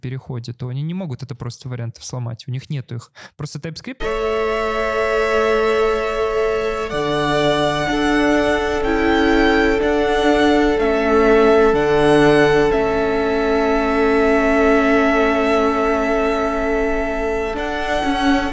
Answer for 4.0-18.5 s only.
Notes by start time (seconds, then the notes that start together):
4.00 A3 A4 C#5 E5
6.89 D3 D5 F#5
7.87 D4 A4
8.82 C#4 E4 G5
9.78 D4 F#5
10.78 A3 C#4 E5
11.73 D3 D4 F#5
12.69 A3 C#4 E5
17.54 D4 F#5
18.03 C#4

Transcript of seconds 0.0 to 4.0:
переходе, то они не могут это просто вариантов сломать. У них нету их. Просто TypeScript